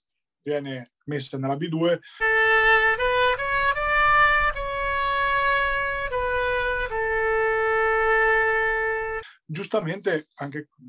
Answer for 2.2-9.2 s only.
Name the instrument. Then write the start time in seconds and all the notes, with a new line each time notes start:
oboe
2.20 A4
2.98 B4
3.37 C#5
3.74 D5
4.54 C#5
6.11 B4
6.90 A4